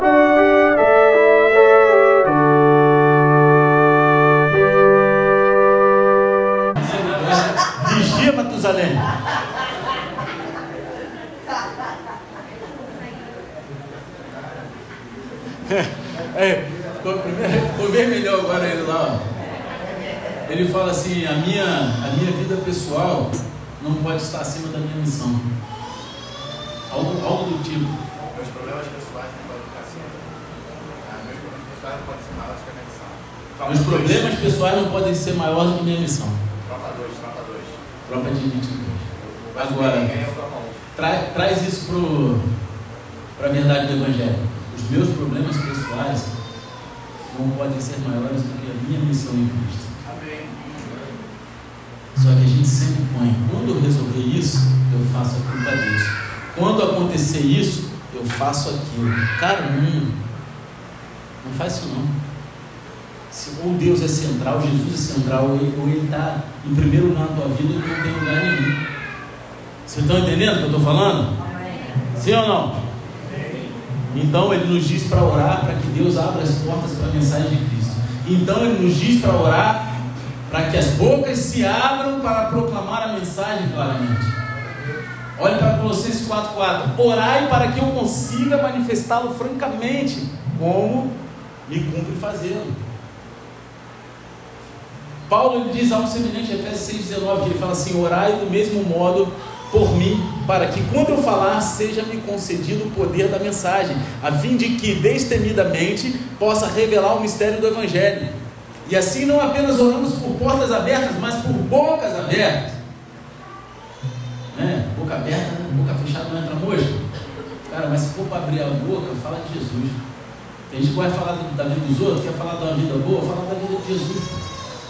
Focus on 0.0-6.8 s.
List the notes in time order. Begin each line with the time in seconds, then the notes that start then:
0.00 D4 F#4 D5 F#5
0.36 G4
0.76 A3 A4 E5
1.14 E4
1.53 A4 C#5
1.89 G4
2.24 D3 F#4 A4 D5
4.51 G3 G4 B4